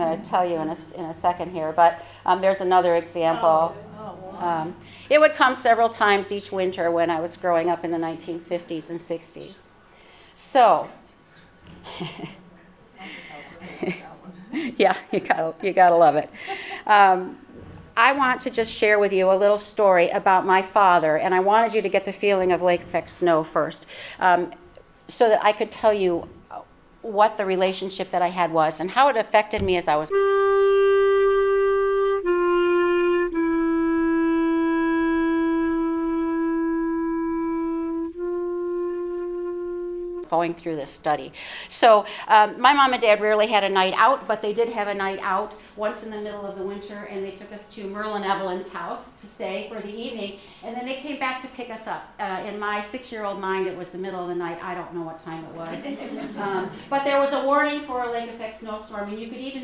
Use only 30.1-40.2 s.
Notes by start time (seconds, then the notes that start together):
30.10 G4
32.22 F4
33.30 E4
38.11 F4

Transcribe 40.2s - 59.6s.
going through this study. So, um, my mom and dad rarely had a night out, but they did have a night out once in the middle of the winter, and they took us to Merle and Evelyn's house to stay for the evening, and then they came back to pick us up. Uh, in my six year old mind, it was the middle of the night. I don't know what time it was. um, but there was a warning for a lake effect snowstorm, and you could even